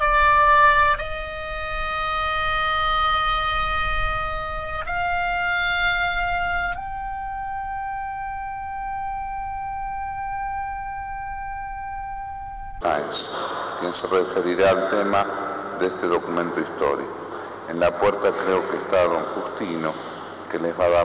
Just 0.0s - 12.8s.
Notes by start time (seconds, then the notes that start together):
0.00 D5
0.98 D#5
4.86 F5
6.75 G5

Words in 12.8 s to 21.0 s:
Sáenz, quien se referirá al tema de este documento histórico. En la puerta creo que está don Justino, que les va a dar